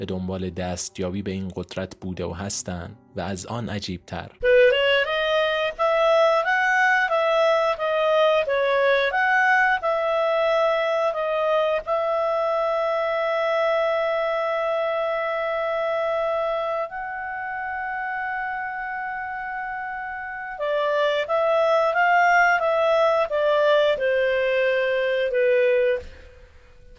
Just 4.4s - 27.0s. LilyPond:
\new Staff \with { instrumentName = "clarinet" } { \time 4/4 \tempo 4 = 89 b'8 cis''8 dis''4 e''4 fis''4 | e''4 dis''4 cis''4 fis''4 | e''2 dis''4 e''4~ | e''1~ |
e''2~ e''8 fis''4.~ | fis''1 | d''4 e''4 f''4 e''4 | d''4 c''2 b'4 | }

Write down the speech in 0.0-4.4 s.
دنبال دستیابی به این قدرت بوده و هستند و از آن عجیبتر